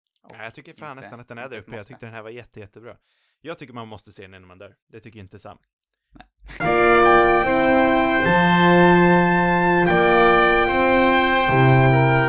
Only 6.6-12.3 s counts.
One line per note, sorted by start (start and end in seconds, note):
6.60 7.43 A#3
6.60 7.43 F4
6.60 7.45 D5
6.60 7.01 F5
7.04 8.25 G5
7.43 8.24 C4
7.43 8.24 E4
7.43 9.88 C5
8.25 9.87 F3
8.25 11.49 F4
8.25 9.86 A5
9.86 10.68 A#3
9.86 10.67 D5
9.86 12.29 G5
10.67 11.48 C4
10.67 11.89 C5
11.48 12.29 C3
11.48 12.29 E4
11.91 12.29 A#4